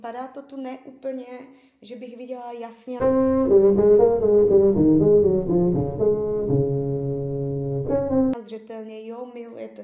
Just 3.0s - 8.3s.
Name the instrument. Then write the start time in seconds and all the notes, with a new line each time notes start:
tuba
3.00 C4
3.49 G3
3.76 G#3
3.98 A#3
4.20 G#3
4.49 G3
4.75 D#3
4.99 G#3
5.22 F#3
5.48 F3
5.74 C#3
5.98 G#3
6.48 C#3
7.88 C#4
8.10 C4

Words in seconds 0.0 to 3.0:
padá to tu neúplně, že bych viděla jasně